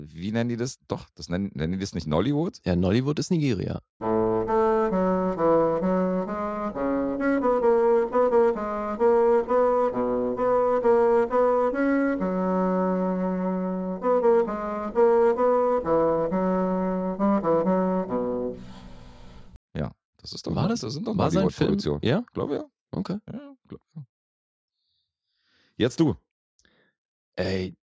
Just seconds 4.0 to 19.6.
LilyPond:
\new Staff \with { instrumentName = "bassoon" } { \time 4/4 \tempo 4 = 132 a,4 a4 fis4 e4 | fis4 gis4 cis4 cis'8 b8 | ais4 b8 ais8 gis4 ais4 | b4 b,4 b4 ais4 |
b4 cis'4 fis2~ | fis2 b8 ais8 gis4 | ais4 b4 e4 fis4~ | fis4 g8 e8 fis4 b,4 | }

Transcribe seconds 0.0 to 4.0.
wie nennen die das? Doch, das nennen, nennen die das nicht Nollywood? Ja, Nollywood ist Nigeria.